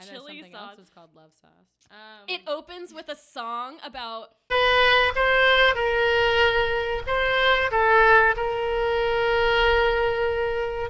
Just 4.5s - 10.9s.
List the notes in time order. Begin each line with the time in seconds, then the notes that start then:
4.50 B4
5.15 C5
5.74 A#4
7.06 C5
7.71 A4
8.36 A#4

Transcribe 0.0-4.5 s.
I know chili something sauce. else is called love sauce. Um, It opens with a song about